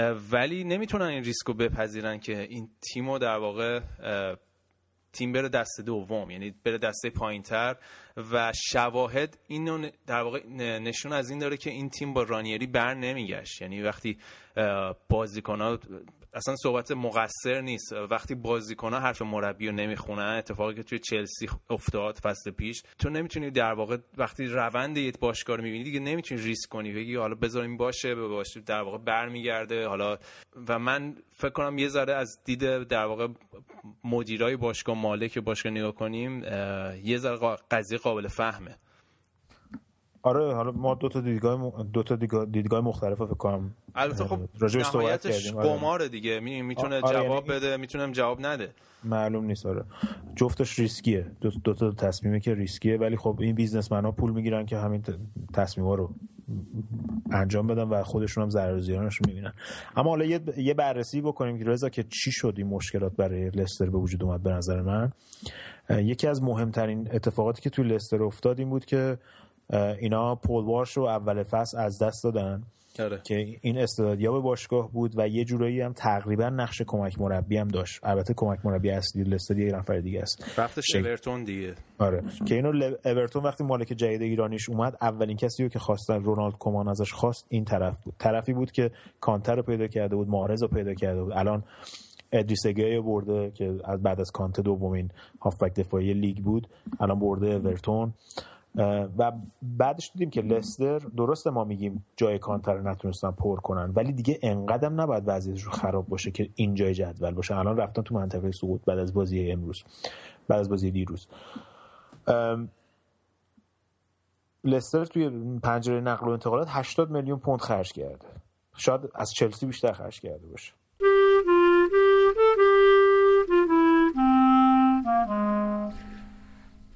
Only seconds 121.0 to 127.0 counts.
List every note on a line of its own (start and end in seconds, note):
121.00 121.43 G4
121.43 121.88 F4
121.89 122.34 G4
122.35 122.56 A4
122.56 123.45 G4
123.47 123.66 F4
123.66 124.11 E4
124.14 125.03 C4
125.03 125.25 A#3
125.25 125.92 G#3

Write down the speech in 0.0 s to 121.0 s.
ولی نمی‌تونن این ریسکو بپذیرن که این تیمو در واقع تیم بره دست دوم یعنی بره دسته پایینتر. و شواهد اینو در واقع نشون از این داره که این تیم با رانیری بر نمیگشت. یعنی وقتی بازیکن‌ها اصلا صحبت مقصر نیست. وقتی بازیکن‌ها حرف مربی رو نمی‌خونن اتفاقی که توی چلسی افتاد فصل پیش تو نمی‌تونی در واقع وقتی روند یه باشگاه رو می‌بینی دیگه نمی‌تونی ریسک کنی. بگی حالا بذاریم باشه باشه در واقع برمیگرده. حالا و من فکر کنم یه ذره از دید در واقع مدیرای باشگاه مالک باشگاه نگاه کنیم یه ذره قضیه قابل فهمه. آره حالا ما دو تا دیدگاه دو تا دیدگاه مختلف فکر کنم. البته خب نهایتش آره. قمار دیگه. می‌تونه آره جواب یعنی... بده می‌تونم جواب نده. معلوم نیست آره. جفتش ریسکیه. دو, دو تا تصمیمه که ریسکیه ولی خب این بیزنسمن ها پول می‌گیرن که همین تصمیم ها رو انجام بدن و خودشون هم ضرر زیانش می‌بینن. اما حالا یه, یه بررسی بکنیم که رضا که چی شد این مشکلات برای لستر به وجود اومد به نظر من؟ یکی از مهمترین اتفاقاتی که توی لستر افتاد این بود که اینا پول وارش رو اول فصل از دست دادن آره. که این استعدادیاب باشگاه بود و یه جورایی هم تقریبا نقش کمک مربی هم داشت. البته کمک مربی اصلی لستر یه نفر دیگه است. رفتش اورتون دیگه. آره. که اینو ل... اورتون وقتی مالک جدید ایرانیش اومد اولین کسی رو که خواستن رونالد کومان ازش خواست این طرف بود. طرفی بود که کانتر رو پیدا کرده بود مارز رو پیدا کرده بود. الان ادریس گی برده که از بعد از کانت دومین هافبک دفاعی لیگ بود. الان برده اورتون و بعدش دیدیم که لستر درست ما میگیم جای کانتر رو نتونستن پر کنن ولی دیگه انقدرم نباید وضعیتش خراب باشه که این جای جدول باشه. الان رفتن تو منطقه سقوط بعد از بازی امروز. بعد از بازی دیروز. لستر توی پنجره نقل و انتقالات 80 میلیون پوند خرج کرده. شاید از چلسی بیشتر خرج کرده باشه.